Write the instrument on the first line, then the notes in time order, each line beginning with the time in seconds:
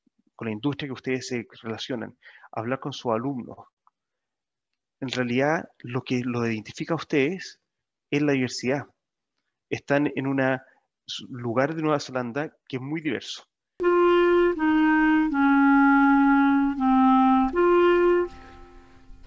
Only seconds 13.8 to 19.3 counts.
clarinet
13.80 F4
14.55 D#4
15.29 C#4
16.76 C4
17.52 F4